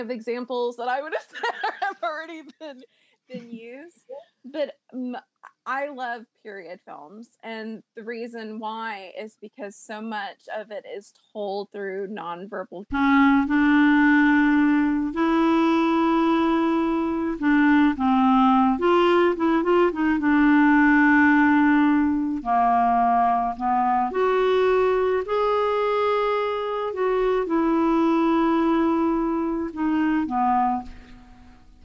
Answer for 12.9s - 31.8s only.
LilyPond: \new Staff \with { instrumentName = "clarinet" } { \time 4/4 \tempo 4 = 107 cis'4 d'2. | e'1 | d'4 c'4. f'4 e'8 | f'8 dis'8 d'2.~ |
d'4 ais2 b4 | fis'2 gis'2~ | gis'4 fis'4 e'2~ | e'2 dis'4 b4 | }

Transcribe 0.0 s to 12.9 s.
of the examples that I would have said have already been been used. But um, I love period films, and the reason why is because so much of it is told through nonverbal